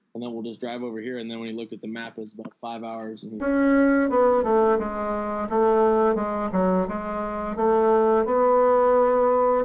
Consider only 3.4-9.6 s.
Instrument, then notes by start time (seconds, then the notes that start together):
bassoon
3.40 C#4
4.09 B3
4.43 A3
4.78 G#3
5.49 A3
6.15 G#3
6.52 F#3
6.88 G#3
7.56 A3
8.25 B3